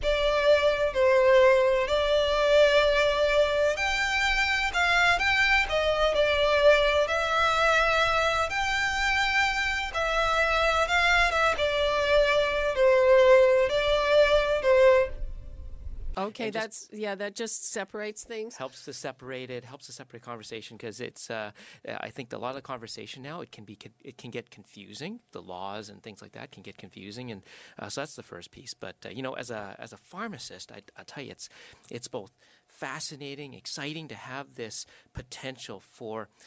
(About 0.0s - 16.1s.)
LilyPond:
\new Staff \with { instrumentName = "violin" } { \time 4/4 \tempo 4 = 127 d''2 c''2 | d''1 | g''2 f''4 g''4 | dis''4 d''2 e''4~ |
e''2 g''2~ | g''4 e''2 f''4 | e''8 d''2~ d''8 c''4~ | c''4 d''2 c''4 | }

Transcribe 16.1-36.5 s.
Okay, that's yeah, that just separates things. Helps to separate it. Helps to separate conversation because it's. Uh, I think a lot of conversation now. It can be it can get confusing. The laws and things like that can get confusing, and uh, so that's the first piece. But uh, you know, as a as a pharmacist, I, I tell you, it's it's both fascinating, exciting to have this potential for